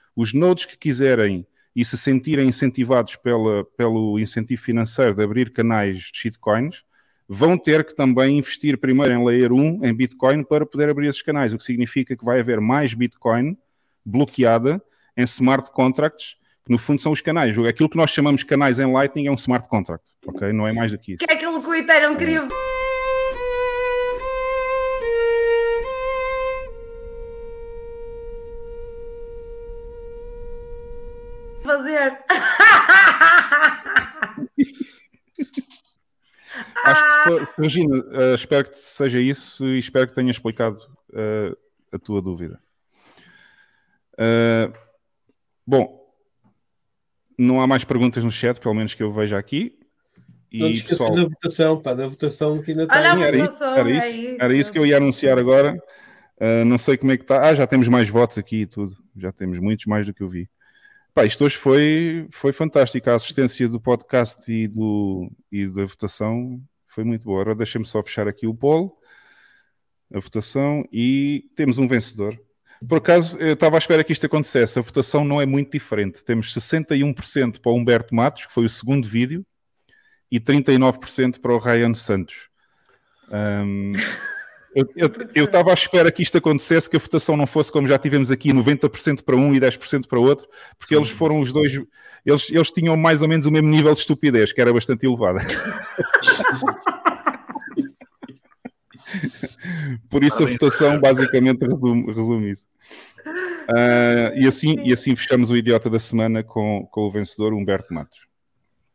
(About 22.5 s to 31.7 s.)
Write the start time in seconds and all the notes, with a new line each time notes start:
22.50 C5
23.34 B4
24.19 C5
25.01 A#4
25.83 C5
26.67 A#4